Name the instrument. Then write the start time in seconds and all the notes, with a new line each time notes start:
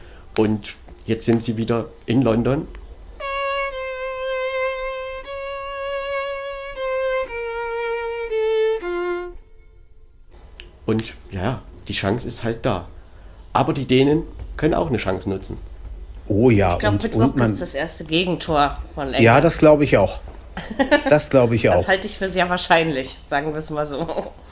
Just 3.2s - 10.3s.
violin
3.20 C#5
3.71 C5
5.24 C#5
6.75 C5
7.28 A#4
8.29 A4
8.81 F4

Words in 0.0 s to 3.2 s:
Und jetzt sind sie wieder in London